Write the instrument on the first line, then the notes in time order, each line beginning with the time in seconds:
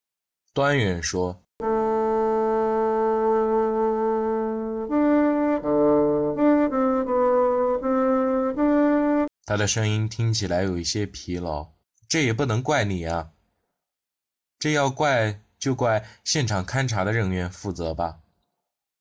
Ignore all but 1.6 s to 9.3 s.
bassoon
1.60 A3
4.88 D4
5.61 D3
6.35 D4
6.70 C4
7.05 B3
7.81 C4
8.55 D4